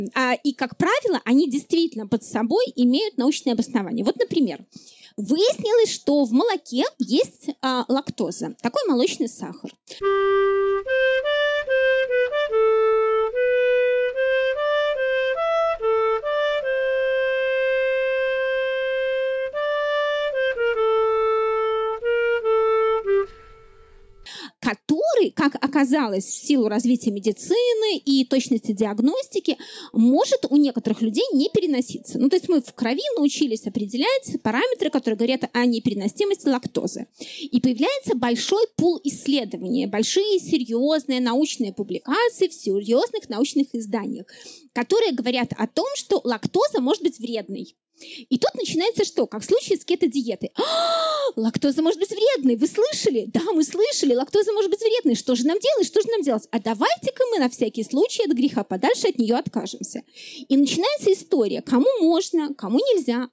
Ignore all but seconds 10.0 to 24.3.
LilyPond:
\new Staff \with { instrumentName = "clarinet" } { \time 4/4 \tempo 4 = 145 g'2 c''4 d''4 | c''4 b'8 d''8 a'2 | b'2 c''4 d''4 | c''4 e''4 a'4 d''4 |
c''1~ | c''2. d''4~ | d''4 c''8 ais'8 a'2~ | a'4 ais'4 a'4. g'8 | }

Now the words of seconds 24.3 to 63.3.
который, как оказалось, в силу развития медицины и точности диагностики, может у некоторых людей не переноситься. Ну, то есть мы в крови научились определять параметры, которые говорят о непереносимости лактозы. И появляется большой пул исследований, большие серьезные научные публикации в серьезных научных изданиях, которые говорят о том, что лактоза может быть вредной. И тут начинается что? Как в случае с кето-диетой. А, лактоза может быть вредной. Вы слышали? Да, мы слышали. Лактоза может быть вредной. Что же нам делать? Что же нам делать? А давайте-ка мы на всякий случай от греха подальше от нее откажемся. И начинается история. Кому можно, кому нельзя.